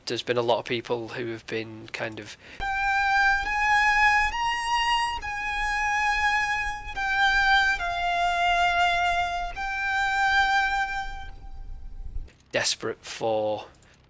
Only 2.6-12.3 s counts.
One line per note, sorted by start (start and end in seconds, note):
2.60 3.45 G5
3.45 4.31 G#5
4.31 5.18 A#5
5.22 6.95 G#5
6.95 7.79 G5
7.79 9.52 F5
9.55 11.29 G5